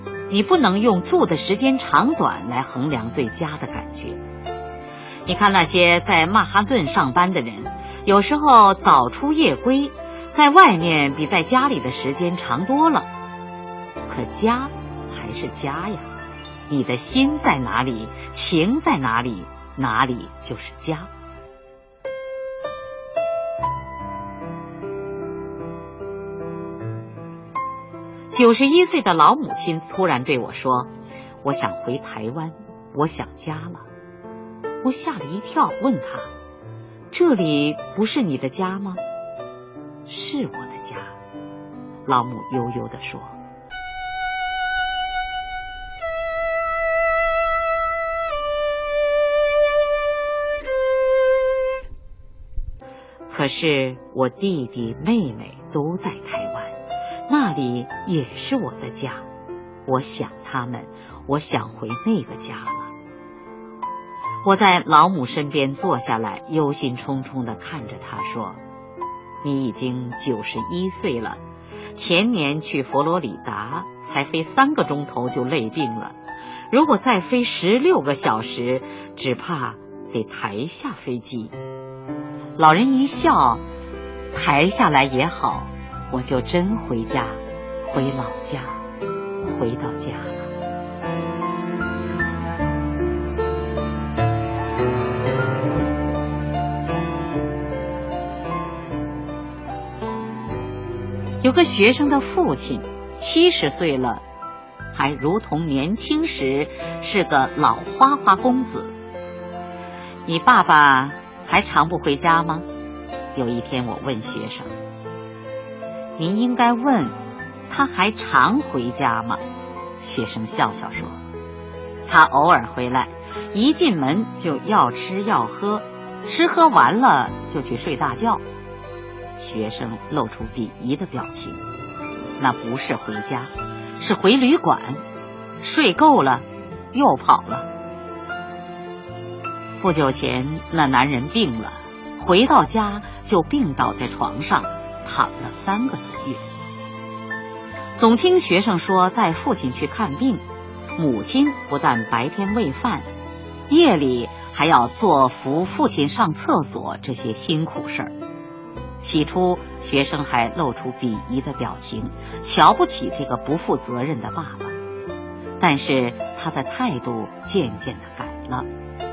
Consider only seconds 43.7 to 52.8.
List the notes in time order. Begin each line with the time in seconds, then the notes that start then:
43.70 F#5
46.01 E5
48.30 D5
50.65 C5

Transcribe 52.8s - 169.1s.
：“可是我弟弟妹妹都在台湾。”那里也是我的家，我想他们，我想回那个家了。我在老母身边坐下来，忧心忡忡的看着他说：“你已经九十一岁了，前年去佛罗里达才飞三个钟头就累病了，如果再飞十六个小时，只怕得抬下飞机。”老人一笑：“抬下来也好。”我就真回家，回老家，回到家了。有个学生的父亲七十岁了，还如同年轻时是个老花花公子。你爸爸还常不回家吗？有一天我问学生。您应该问，他还常回家吗？学生笑笑说：“他偶尔回来，一进门就要吃要喝，吃喝完了就去睡大觉。”学生露出鄙夷的表情。那不是回家，是回旅馆，睡够了又跑了。不久前那男人病了，回到家就病倒在床上。躺了三个多月，总听学生说带父亲去看病，母亲不但白天喂饭，夜里还要做扶父亲上厕所这些辛苦事儿。起初，学生还露出鄙夷的表情，瞧不起这个不负责任的爸爸。但是他的态度渐渐的改了。